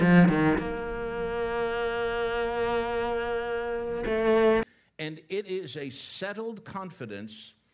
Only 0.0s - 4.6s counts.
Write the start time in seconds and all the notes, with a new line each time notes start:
0.00 F3
0.28 D#3
0.57 A#3
4.05 A3